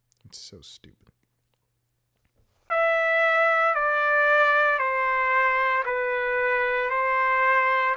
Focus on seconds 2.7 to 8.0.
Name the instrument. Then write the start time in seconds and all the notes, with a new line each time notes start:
trumpet
2.70 E5
3.74 D5
4.78 C5
5.85 B4
6.90 C5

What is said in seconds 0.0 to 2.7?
It's so stupid.